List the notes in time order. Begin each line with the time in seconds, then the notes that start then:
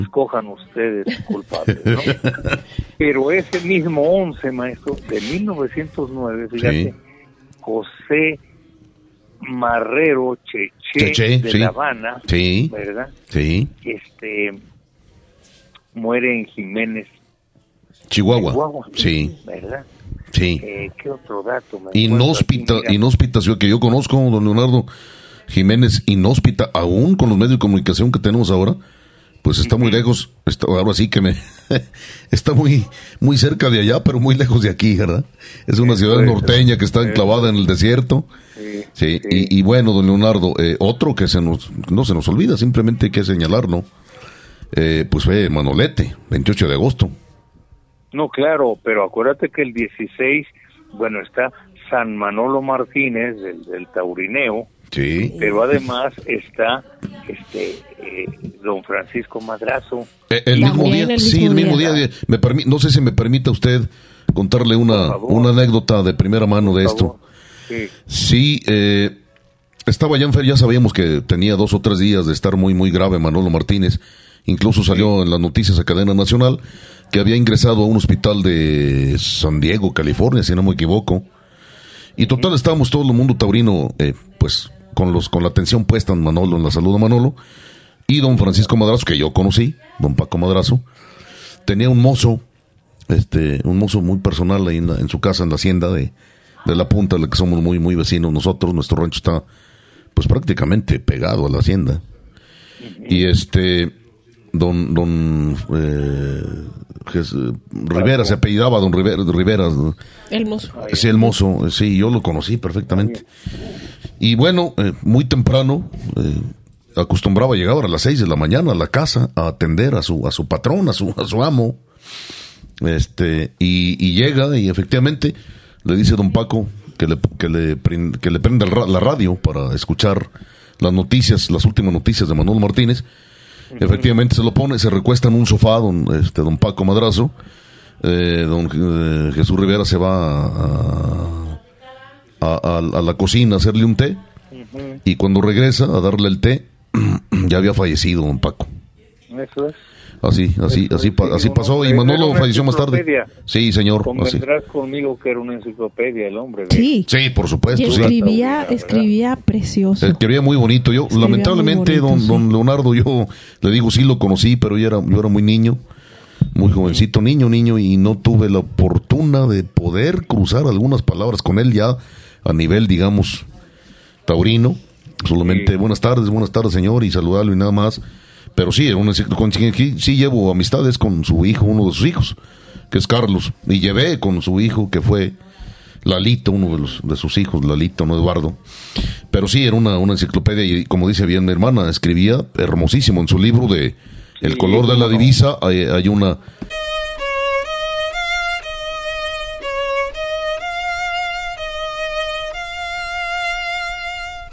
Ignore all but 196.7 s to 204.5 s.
196.70 D#5
197.19 C#5
197.64 D#5
198.13 F5
198.63 D#5
199.62 C#5
200.14 D#5
200.60 F5
201.56 D#5
202.53 F5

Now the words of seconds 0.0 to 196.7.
Escojan ustedes culpables, ¿no? Pero ese mismo 11, maestro, de 1909, fíjate, Sí. José Marrero Cheche, Cheche, de sí. La Habana, Sí. ¿verdad? Sí. Este muere en Jiménez, Chihuahua. Chihuahua, Sí. ¿verdad? Sí. Eh, ¿Qué otro dato? me Inhóspita, inhóspita, ciudad que yo conozco, don Leonardo Jiménez, inhóspita, aún con los medios de comunicación que tenemos ahora, pues está muy lejos, está, ahora sí que me, está muy, muy cerca de allá, pero muy lejos de aquí, ¿verdad? Es una ciudad Eso es, norteña que está enclavada en el desierto. Sí. Y, y bueno, don Leonardo, eh, otro que se nos, no se nos olvida, simplemente hay que señalarlo, eh, pues fue Manolete, 28 de agosto. No, claro, pero acuérdate que el 16, bueno, está San Manolo Martínez del Taurineo, Sí. pero además está este eh, don Francisco Madrazo. Eh, El mismo día, el sí, el mismo día. día. Me permi- no sé si me permite usted contarle una, una anécdota de primera mano de esto. Sí, Sí, eh, estaba ya enfermo, ya sabíamos que tenía dos o tres días de estar muy, muy grave Manolo Martínez. Incluso salió en las noticias a cadena nacional que había ingresado a un hospital de San Diego, California, si no me equivoco. Y total, estábamos todo el mundo taurino, eh, pues, con los, con la atención puesta en Manolo, en la salud de Manolo. Y don Francisco Madrazo, que yo conocí, don Paco Madrazo, tenía un mozo, este, un mozo muy personal ahí en, en su casa, en la hacienda de, de la punta, de la que somos muy, muy vecinos nosotros. Nuestro rancho está, pues, prácticamente pegado a la hacienda. Y este, don, don, eh, Rivera, se apellidaba don Rivera, Rivera ¿no? El mozo. Sí, el mozo, sí, yo lo conocí perfectamente. Y bueno, eh, muy temprano, eh, acostumbraba a llegar a las seis de la mañana a la casa a atender a su, a su patrón, a su, a su amo. Este, y, y llega y efectivamente le dice don Paco que le, que le, que le prenda la radio para escuchar las noticias, las últimas noticias de Manuel Martínez. Efectivamente se lo pone, se recuesta en un sofá don, este, don Paco Madrazo. Eh, don eh, Jesús Rivera se va a, a, a- a la cocina a hacerle un té y cuando regresa a darle el té ya había fallecido don Paco. eso es. Así, así, Eso así, es, pa- sí, así no, pasó y Manolo falleció más tarde. enciclopedia. Sí, señor. Así. Convendrás conmigo que era una enciclopedia el hombre. Sí. Sí, por supuesto. sí. escribía, escribía precioso. Escribía muy bonito. Yo, Escribía lamentablemente, don, sí. don Leonardo, yo le digo, sí lo conocí, pero yo era, yo era muy niño, muy jovencito, niño, niño, y no tuve la fortuna de poder cruzar algunas palabras con él ya a nivel, digamos, taurino. Solamente Sí. buenas tardes, buenas tardes, señor, y saludarlo y nada más. Pero sí, era una, con- sí, sí llevo amistades con su hijo, uno de sus hijos, que es Carlos, y llevé con su hijo, que fue Lalito, uno de, los, de sus hijos, Lalito, no Eduardo. Pero sí, era una, una enciclopedia y como dice bien mi hermana, escribía hermosísimo en su libro de El color de la divisa, hay, hay una,